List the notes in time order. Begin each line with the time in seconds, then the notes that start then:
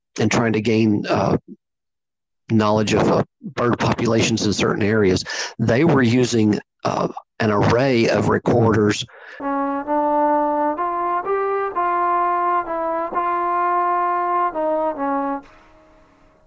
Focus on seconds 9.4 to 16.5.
9.40 C#4
9.85 D4
10.77 F4
11.25 G4
11.74 F4
12.65 E4
13.14 F4
14.53 D#4
14.95 C#4